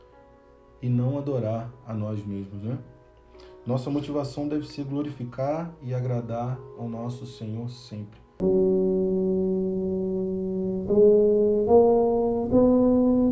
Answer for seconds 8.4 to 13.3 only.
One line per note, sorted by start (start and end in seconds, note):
8.40 10.87 F#3
10.88 11.67 G#3
11.67 12.49 A#3
12.51 13.32 B3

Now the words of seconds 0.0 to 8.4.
E não adorar a nós mesmos, né? Nossa motivação deve ser glorificar e agradar ao nosso Senhor sempre.